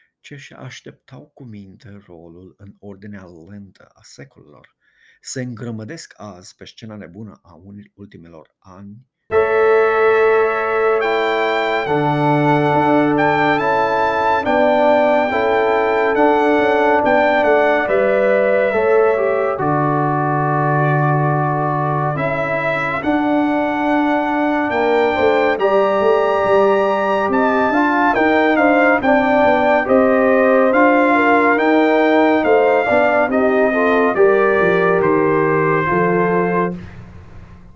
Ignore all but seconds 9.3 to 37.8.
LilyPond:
<<
  \new Staff \with { instrumentName = "trumpet" } { \time 4/4 \tempo 4 = 70 e''2 g''4 fis''4~ | fis''8 g''8 a''4 g''2 | fis''4 g''8 fis''8 e''2 | d''2. e''4 |
fis''2 g''4 ais''4~ | ais''4 a''4 g''8 f''8 g''4 | dis''4 f''4 g''4 f''4 | dis''4 d''4 c''2 | }
  \new Staff \with { instrumentName = "horn" } { \time 4/4 cis''2. a'4~ | a'2 d''4 a'4~ | a'4 d''2 cis''4 | a'1~ |
a'2 ais'8 c''8 d''4~ | d''4 dis''8 f''8 ais'8 c''8 d''4 | c''4. ais'4. c''8 d''8 | g'8 a'8 ais'2 a'4 | }
  \new Staff \with { instrumentName = "trombone" } { \time 4/4 a'2 e'4 d'4~ | d'4 e'4 d'4 e'4 | d'2 b'4 a'8 g'8 | fis'2. e'4 |
d'2. g'4~ | g'4. f'8 dis'4 d'4 | g'4 f'4 dis'4. d'8 | dis'8 f'8 g'2 f'4 | }
  \new Staff \with { instrumentName = "tuba" } { \time 4/4 a2. d4 | d'4 cis'4 b4 cis'4 | d'8 cis'8 b8 a8 g4 a4 | d2. cis'4 |
d'2 ais8 a8 g8 a8 | g4 c'8 d'8 dis'8 d'8 c'8 b8 | c'4 d'4 dis'4 a8 b8 | c'4 g8 f8 dis4 f4 | }
>>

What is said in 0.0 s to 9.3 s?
ce își așteptau cu minte rolul în ordinea lentă a secolelor se îngrămădesc azi pe scena nebună a ultimelor ani,